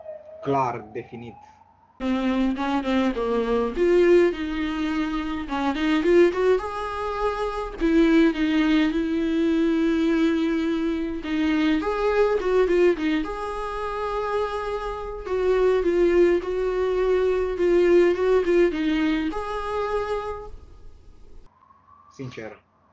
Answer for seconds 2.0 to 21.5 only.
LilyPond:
\new Staff \with { instrumentName = "viola" } { \time 4/4 \tempo 4 = 104 c'4 cis'8 c'8 ais4 f'4 | dis'2 cis'8 dis'8 f'8 fis'8 | gis'2 e'4 dis'4 | e'1 |
dis'4 gis'4 fis'8 f'8 dis'8 gis'8~ | gis'2. fis'4 | f'4 fis'2 f'4 | fis'8 f'8 dis'4 gis'2 | }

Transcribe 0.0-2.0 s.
clar definit,